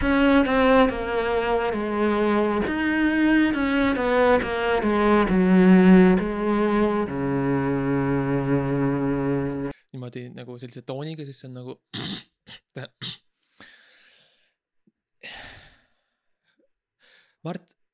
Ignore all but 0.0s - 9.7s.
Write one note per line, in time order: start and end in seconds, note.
0.01 0.45 C#4
0.45 0.89 C4
0.89 1.73 A#3
1.73 2.61 G#3
2.67 3.53 D#4
3.53 3.95 C#4
3.95 4.40 B3
4.42 4.82 A#3
4.82 5.26 G#3
5.29 6.17 F#3
6.19 7.06 G#3
7.06 9.71 C#3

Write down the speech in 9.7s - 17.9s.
niimoodi nagu sellise tooniga, siis see on nagu. Mart,